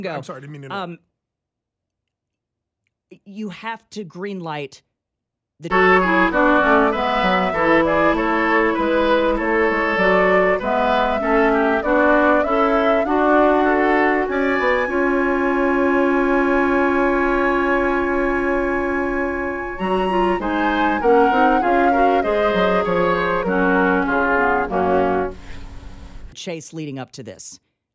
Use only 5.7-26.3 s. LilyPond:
<<
  \new Staff \with { instrumentName = "flute" } { \time 4/4 \tempo 4 = 98 cis''4 d''4 e''4. d''8 | cis''4 b'4 cis''4 d''4 | e''2 d''4 e''4 | fis''2 gis''2~ |
gis''1~ | gis''2. ais''4 | gis''4 fis''4 f''4 dis''4 | cis''8 c''8 ais'4 gis'4 fis'4 | }
  \new Staff \with { instrumentName = "oboe" } { \time 4/4 a'8 gis'8 fis'4 b'4 a'8 gis'8 | a'4 b'4 a'2 | b'4 a'8 g'8 fis'4 e'4 | d'4 a'4 d''4 cis''4~ |
cis''1~ | cis''1 | c''4 ais'4 gis'8 ais'8 c''4 | cis''4 fis'4 f'4 cis'4 | }
  \new Staff \with { instrumentName = "clarinet" } { \time 4/4 fis'8 e'8 d'8 cis'8 b4 e'4~ | e'2. fis'4 | b4 cis'4 d'4 a'4 | fis'2. f'4~ |
f'1~ | f'2. fis'8 f'8 | dis'4 cis'8 dis'8 f'8 fis'8 gis'4~ | gis'4 cis'4. b8 ais4 | }
  \new Staff \with { instrumentName = "bassoon" } { \time 4/4 fis4 b8 a8 gis8 fis8 e4 | a4 gis4 a8 gis8 fis4 | gis4 a4 b4 cis'4 | d'2 cis'8 b8 cis'4~ |
cis'1~ | cis'2. fis4 | gis4 ais8 c'8 cis'4 gis8 fis8 | f4 fis4 cis4 fis,4 | }
>>